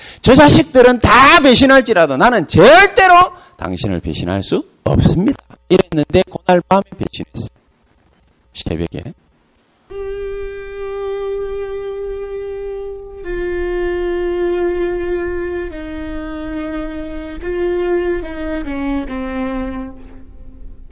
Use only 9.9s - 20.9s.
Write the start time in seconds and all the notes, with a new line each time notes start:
9.90 G4
13.23 F4
15.70 D#4
17.42 F4
18.22 D#4
18.64 C#4
19.07 C4